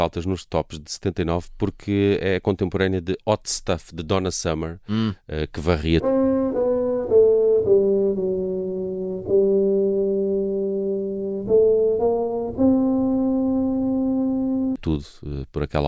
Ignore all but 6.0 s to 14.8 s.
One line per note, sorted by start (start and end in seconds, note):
6.01 6.54 C4
6.54 7.08 B3
7.09 7.64 A3
7.65 8.15 G3
8.15 9.24 F#3
9.28 11.46 G3
11.47 11.99 A3
11.99 12.53 A#3
12.57 14.76 C4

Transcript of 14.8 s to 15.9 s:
tudo uh, por aquela